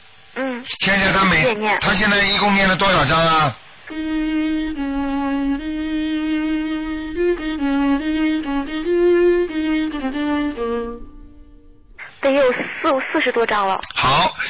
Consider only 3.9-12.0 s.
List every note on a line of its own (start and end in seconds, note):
3.90 4.75 D#4
4.75 5.59 C#4
5.59 7.15 D#4
7.15 7.36 F4
7.38 7.58 D#4
7.58 7.99 C#4
7.99 8.42 D#4
8.44 8.65 C#4
8.67 8.84 D#4
8.84 9.48 F4
9.49 9.91 D#4
9.91 10.00 D4
10.00 10.10 C4
10.12 10.55 D4
10.56 10.98 A#3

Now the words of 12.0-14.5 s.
得有四四十多张了。好，